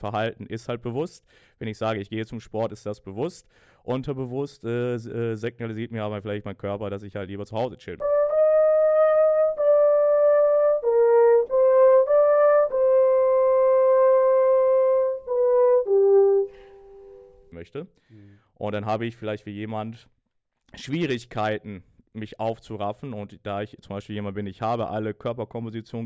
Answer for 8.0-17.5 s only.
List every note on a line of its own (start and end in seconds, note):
8.00 8.30 D5
8.30 9.56 D#5
9.57 10.82 D5
10.82 11.46 A#4
11.49 12.07 C5
12.07 12.70 D5
12.70 15.23 C5
15.26 15.86 B4
15.86 16.49 G4